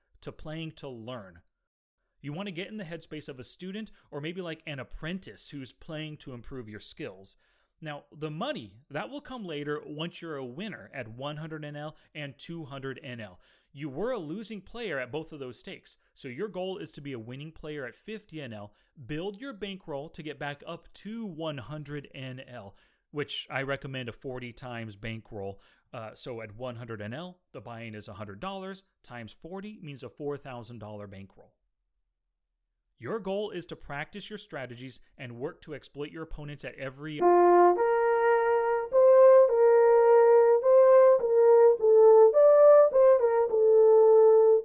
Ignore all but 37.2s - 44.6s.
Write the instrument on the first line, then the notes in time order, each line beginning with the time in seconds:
horn
37.20 F4
37.76 A#4
38.92 C5
39.49 A#4
40.62 C5
41.20 A#4
41.79 A4
42.33 D5
42.92 C5
43.19 A#4
43.50 A4